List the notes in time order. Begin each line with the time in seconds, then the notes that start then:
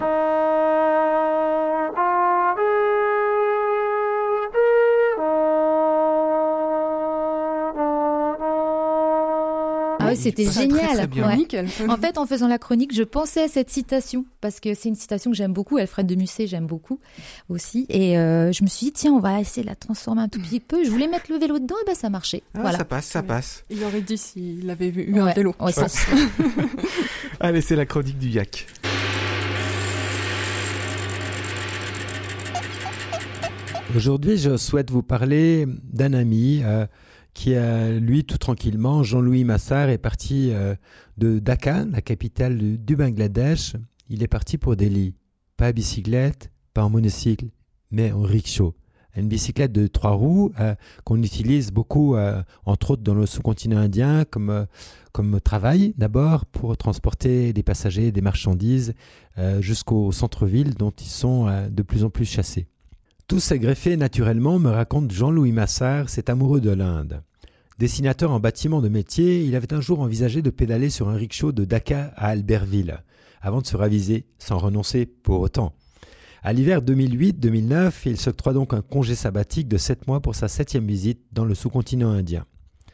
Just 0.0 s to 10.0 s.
0.00 D#4
1.95 F4
2.56 G#4
4.53 A#4
5.16 D#4
7.74 D4
8.38 D#4